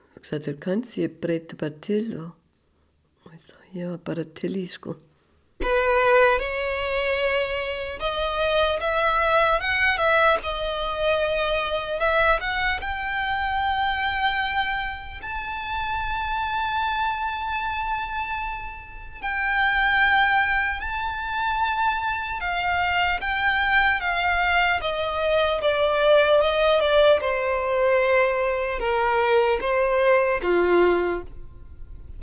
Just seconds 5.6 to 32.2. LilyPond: \new Staff \with { instrumentName = "violin" } { \time 4/4 \tempo 4 = 75 b'4 cis''2 dis''4 | e''4 fis''8 e''8 dis''2 | e''8 fis''8 g''2. | a''1~ |
a''4 g''2 a''4~ | a''4 f''4 g''4 f''4 | dis''4 d''4 dis''8 d''8 c''4~ | c''4 ais'4 c''4 f'4 | }